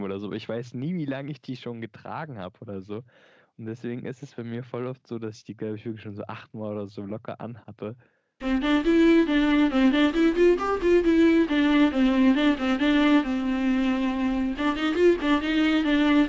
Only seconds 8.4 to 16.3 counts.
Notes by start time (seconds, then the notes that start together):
8.41 C4
8.61 D4
8.84 E4
9.27 D4
9.70 C4
9.91 D4
10.13 E4
10.35 F4
10.58 G4
10.81 F4
11.04 E4
11.48 D4
11.91 C4
12.34 D4
12.57 C4
12.79 D4
13.23 C4
14.58 D4
14.76 D#4
14.95 F4
15.21 D4
15.41 D#4
15.84 D4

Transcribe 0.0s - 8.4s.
oder so. Ich weiß nie, wie lange ich die schon getragen habe oder so. Und deswegen ist es bei mir voll oft so, dass ich die, glaube ich, wirklich schon so achtmal oder so locker anhatte.